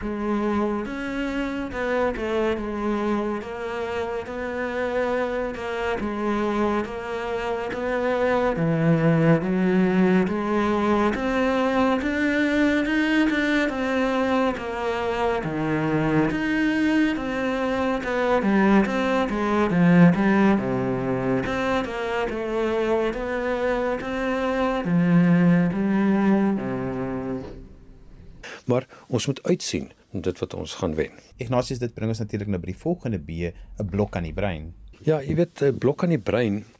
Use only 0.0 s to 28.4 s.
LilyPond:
\new Staff \with { instrumentName = "cello" } { \time 4/4 \tempo 4 = 70 gis4 cis'4 b8 a8 gis4 | ais4 b4. ais8 gis4 | ais4 b4 e4 fis4 | gis4 c'4 d'4 dis'8 d'8 |
c'4 ais4 dis4 dis'4 | c'4 b8 g8 c'8 gis8 f8 g8 | c4 c'8 ais8 a4 b4 | c'4 f4 g4 c4 | }